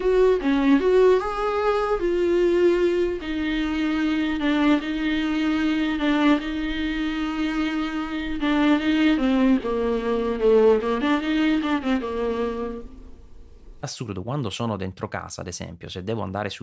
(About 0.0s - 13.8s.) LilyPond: \new Staff \with { instrumentName = "viola" } { \time 4/4 \tempo 4 = 150 fis'4 cis'4 fis'4 gis'4~ | gis'4 f'2. | dis'2. d'4 | dis'2. d'4 |
dis'1~ | dis'4 d'4 dis'4 c'4 | ais2 a4 ais8 d'8 | dis'4 d'8 c'8 ais2 | }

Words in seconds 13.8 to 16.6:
assurdo quando sono dentro casa ad esempio se devo andare su